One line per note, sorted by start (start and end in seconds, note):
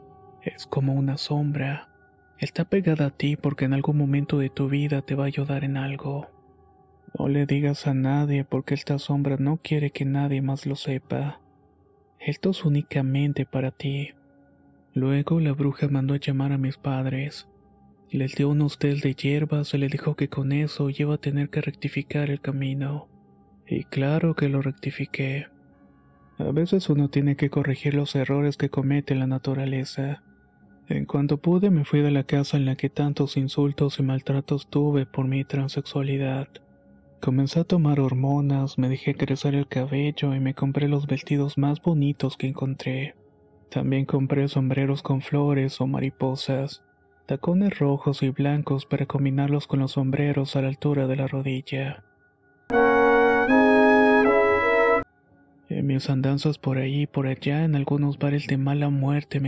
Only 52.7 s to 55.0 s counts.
52.70 53.47 A#3
52.70 53.48 C#4
52.70 53.49 A#4
52.70 53.48 F#5
53.47 54.24 C4
53.47 54.25 D#4
53.47 54.62 G#4
53.47 54.24 G#5
54.24 55.01 C#4
54.24 55.03 E4
54.24 55.01 E5
54.62 55.00 A#4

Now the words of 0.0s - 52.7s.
Es como una sombra. Está pegada a ti porque en algún momento de tu vida te va a ayudar en algo. No le digas a nadie porque esta sombra no quiere que nadie más lo sepa. Esto es únicamente para ti. Luego la bruja mandó a llamar a mis padres. Les dio unos tés de hierbas y les dijo que con eso iba a tener que rectificar el camino. Y claro que lo rectifiqué. A veces uno tiene que corregir los errores que comete la naturaleza. En cuanto pude me fui de la casa en la que tantos insultos y maltratos tuve por mi transexualidad. Comencé a tomar hormonas, me dejé crecer el cabello y me compré los vestidos más bonitos que encontré. También compré sombreros con flores o mariposas, tacones rojos y blancos para combinarlos con los sombreros a la altura de la rodilla.